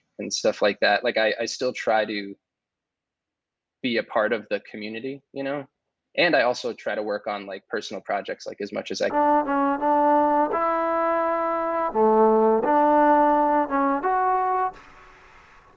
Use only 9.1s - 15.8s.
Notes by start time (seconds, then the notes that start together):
9.10 D4
9.45 C#4
9.79 D4
10.52 E4
11.92 A3
12.64 D4
13.68 C#4
14.02 F#4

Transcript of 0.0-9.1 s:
and stuff like that. Like I, I still try to be a part of the community, you know, and I also try to work on like personal projects like as much as I